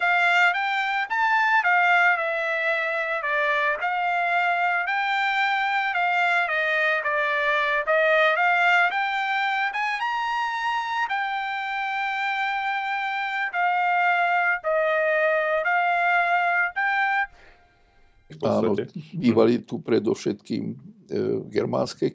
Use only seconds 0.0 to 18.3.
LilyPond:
\new Staff \with { instrumentName = "trumpet" } { \time 4/4 \tempo 4 = 111 f''4 g''4 a''4 f''4 | e''2 d''4 f''4~ | f''4 g''2 f''4 | dis''4 d''4. dis''4 f''8~ |
f''8 g''4. gis''8 ais''4.~ | ais''8 g''2.~ g''8~ | g''4 f''2 dis''4~ | dis''4 f''2 g''4 | }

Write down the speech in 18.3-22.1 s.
v podstate. Áno, bývali tu predovšetkým e, germánske